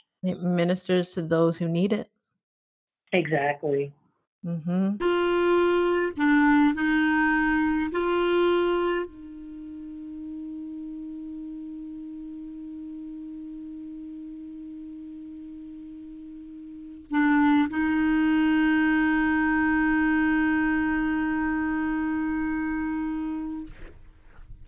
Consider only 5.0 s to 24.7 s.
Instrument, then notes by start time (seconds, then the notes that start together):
clarinet
5.00 F4
6.17 D4
6.74 D#4
7.91 F4
9.05 D#4
17.10 D4
17.69 D#4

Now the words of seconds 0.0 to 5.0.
It ministers to those who need it. Exactly. Mm-hmm.